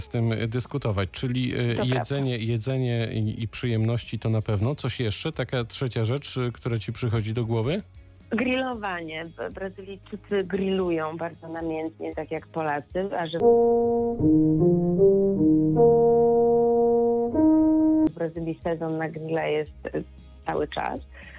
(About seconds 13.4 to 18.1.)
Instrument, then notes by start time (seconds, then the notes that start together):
tuba
13.40 A#3
14.19 D#3
14.59 F3
14.97 G3
15.36 D#3
15.75 A#3
17.34 D#4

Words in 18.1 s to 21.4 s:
w Brazylii sezon na grilla jest y, cały czas,